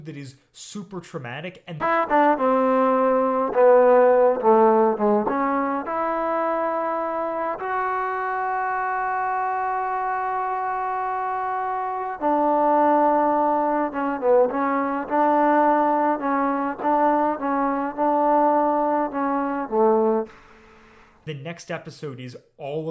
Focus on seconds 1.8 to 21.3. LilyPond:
\new Staff \with { instrumentName = "trombone" } { \time 4/4 \tempo 4 = 104 e'8 d'8 c'2 b4~ | b8 a4 gis8 cis'4 e'4~ | e'2 fis'2~ | fis'1~ |
fis'2 d'2~ | d'4 cis'8 b8 cis'4 d'4~ | d'4 cis'4 d'4 cis'4 | d'2 cis'4 a4 | }